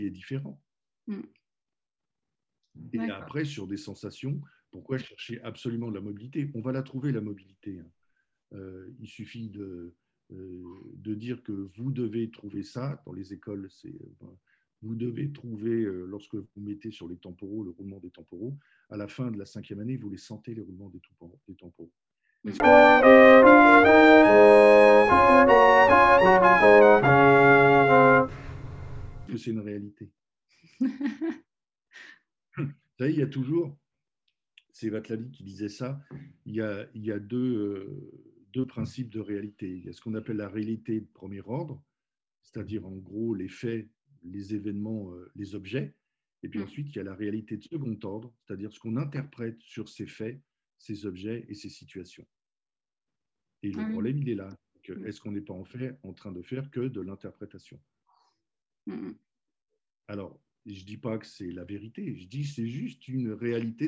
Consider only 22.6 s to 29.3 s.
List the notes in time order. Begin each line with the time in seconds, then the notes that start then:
22.60 B3 D4 D5 G5
22.99 C4 G4 C5 D#5
23.41 D4 F4 F5
23.64 A#4
23.83 D#4 G5
24.23 G#3 C5 G#5
25.08 C#4 F4 C#5
25.28 C4
25.46 A#3 F#4 A#5
25.89 C#4 F4 G#5
26.18 F#3 A#5
26.24 F#4
26.41 F4 G#5
26.59 G#3 D#4 C5
26.81 F#5
27.01 C#3 C#4 G#4 F5
27.87 C4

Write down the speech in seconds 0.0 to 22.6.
est différent. Mm. Et après, sur des sensations, pourquoi chercher absolument de la mobilité? On va la trouver, la mobilité. Hein. Euh, il suffit de, de dire que vous devez trouver ça dans les écoles. C'est, vous devez trouver, lorsque vous mettez sur les temporaux le roulement des temporaux, à la fin de la cinquième année, vous les sentez, les roulements des, temporaux. Est-ce